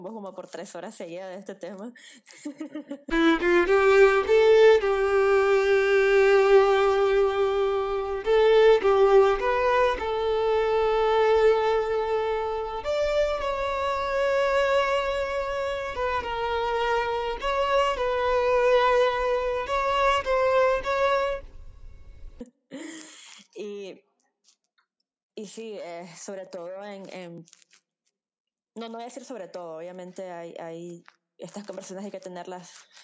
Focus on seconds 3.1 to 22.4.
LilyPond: \new Staff \with { instrumentName = "violin" } { \time 4/4 \tempo 4 = 105 e'8 f'8 g'4 a'4 g'4~ | g'1~ | g'4 a'4 g'4 b'4 | a'1~ |
a'4 d''4 cis''2~ | cis''2~ cis''8 b'8 ais'4~ | ais'4 cis''4 b'2~ | b'4 cis''4 c''4 cis''4 | }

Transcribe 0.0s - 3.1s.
vos como por tres horas seguidas de este tema.